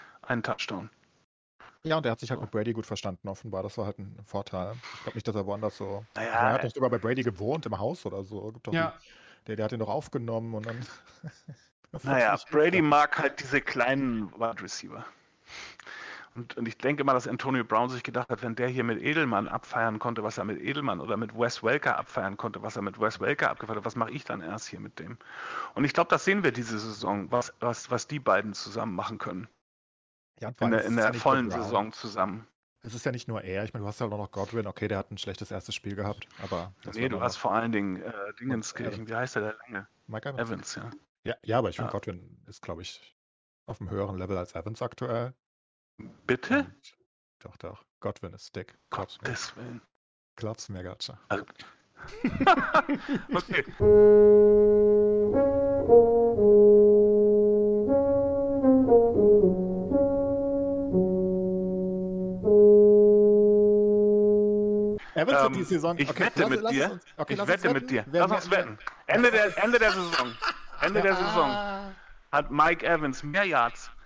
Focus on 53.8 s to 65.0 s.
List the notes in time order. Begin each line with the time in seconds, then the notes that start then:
53.80 G#3
55.33 C#4
55.88 A#3
56.35 G#3
57.86 C#4
58.62 C4
58.87 A#3
59.16 G#3
59.39 F#3
59.90 C#4
60.91 F#3
62.43 G#3